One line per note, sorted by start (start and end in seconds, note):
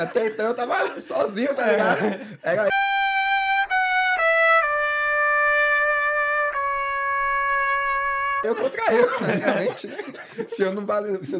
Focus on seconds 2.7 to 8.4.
2.70 3.65 G5
3.70 4.17 F#5
4.17 4.61 E5
4.61 6.52 D5
6.53 8.43 C#5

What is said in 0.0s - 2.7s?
até então eu tava sozinho, tá ligado? Era